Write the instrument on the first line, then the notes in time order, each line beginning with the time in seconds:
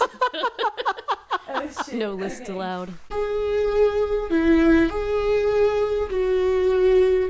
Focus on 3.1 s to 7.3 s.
viola
3.11 G#4
4.30 E4
4.89 G#4
6.10 F#4